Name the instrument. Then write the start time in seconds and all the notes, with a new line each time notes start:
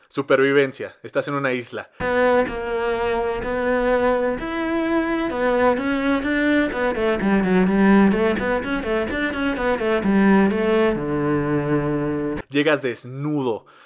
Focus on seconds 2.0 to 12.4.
cello
2.00 B3
2.47 A#3
3.43 B3
4.39 E4
5.30 B3
5.77 C#4
6.22 D4
6.72 B3
6.95 A3
7.21 G3
7.43 F#3
7.67 G3
8.12 A3
8.39 B3
8.64 C#4
8.83 A3
9.10 D4
9.33 C#4
9.57 B3
9.78 A3
10.03 G3
10.50 A3
10.95 D3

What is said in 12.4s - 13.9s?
Llegas desnudo.